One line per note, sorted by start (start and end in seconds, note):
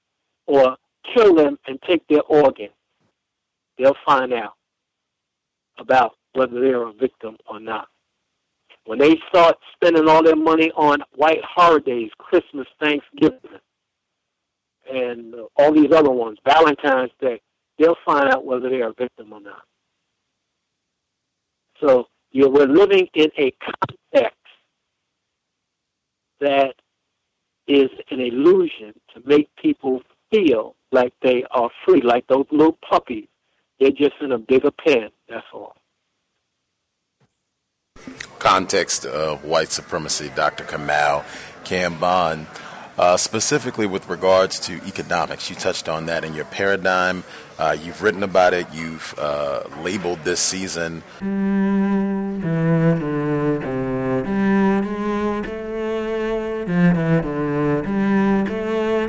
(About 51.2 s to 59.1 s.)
51.21 52.42 G3
52.43 53.00 E3
53.00 53.61 D3
53.64 54.25 C3
54.25 54.83 G3
54.83 55.43 G#3
55.46 56.67 A3
56.67 56.95 F3
56.95 57.23 E3
57.23 57.84 D3
57.85 58.46 G3
58.48 59.08 A3